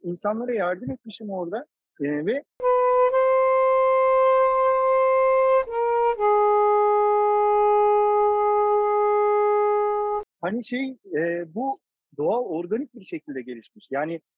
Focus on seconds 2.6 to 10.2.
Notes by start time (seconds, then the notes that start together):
2.60 B4
3.10 C5
5.66 A#4
6.15 G#4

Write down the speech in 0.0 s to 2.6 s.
insanlara yardım etmişim orada. E, ve